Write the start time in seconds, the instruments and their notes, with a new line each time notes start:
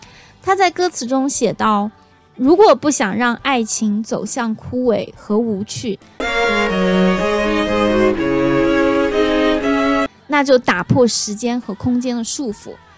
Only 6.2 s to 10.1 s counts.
6.20 cello A#3, viola A#4, violin C#5 F5
6.47 cello G#3
6.69 cello F#3, violin D#5
7.18 cello G#3, viola G#4
7.44 viola D#4
7.65 cello G#2, viola G#4, violin C5
7.90 viola F#4
8.15 cello C#3, viola E4, violin G#4 C#5
8.64 cello C#4
9.11 cello C4, viola D#4, violin D#5
9.59 viola C#4, cello C#4, violin E5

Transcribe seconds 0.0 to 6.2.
他在歌词中写道。如果不想让爱情走向枯萎和无趣，